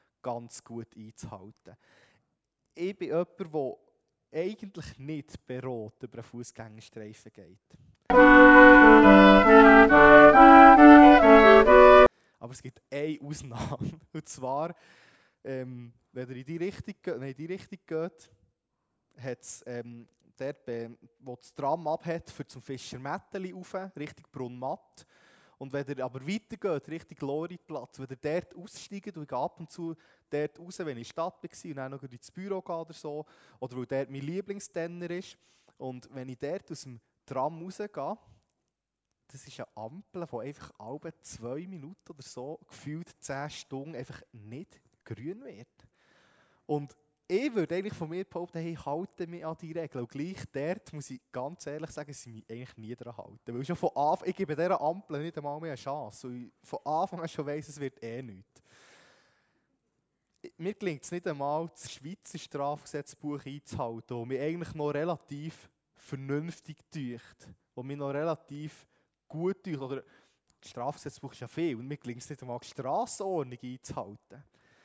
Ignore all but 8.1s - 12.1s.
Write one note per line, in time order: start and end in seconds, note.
8.10 8.76 B3
8.10 9.44 D4
8.10 9.01 F#4
8.10 9.01 B4
8.81 9.03 A3
9.01 9.43 G3
9.01 9.45 B4
9.01 9.89 E5
9.43 9.87 A3
9.43 9.88 C#4
9.43 9.63 A4
9.63 9.85 G4
9.88 10.32 D3
9.88 10.32 D4
9.88 10.32 F#4
9.88 10.32 D5
10.32 10.75 C#4
10.32 10.76 E4
10.32 10.77 E4
10.32 10.77 G5
10.75 11.19 D4
10.75 10.98 A4
10.75 11.18 F#5
11.01 11.21 B4
11.18 11.65 A3
11.18 11.41 C#4
11.18 11.65 C#5
11.18 11.62 E5
11.43 11.65 G4
11.65 12.06 B3
11.65 12.06 F#4
11.65 12.06 B4
11.65 12.06 D5